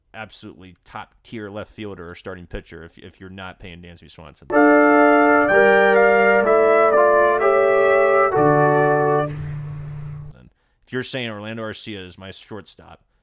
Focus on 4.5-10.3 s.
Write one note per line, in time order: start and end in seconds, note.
4.50 5.47 D4
4.50 5.47 A4
4.50 7.36 D5
4.50 5.47 F5
5.47 6.41 G3
5.47 6.45 A#4
5.47 5.95 G5
5.95 6.42 F5
6.41 8.32 A3
6.41 6.92 E4
6.41 6.91 E5
6.91 7.40 F4
6.91 7.39 D5
7.39 8.31 G4
7.39 8.31 C#5
7.39 8.35 E5
8.31 9.31 D3
8.31 9.26 F#4
8.31 9.26 A4
8.31 9.31 D5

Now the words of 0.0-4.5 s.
absolutely top tier left fielder or starting pitcher if if you're not paying Dansby Swanson.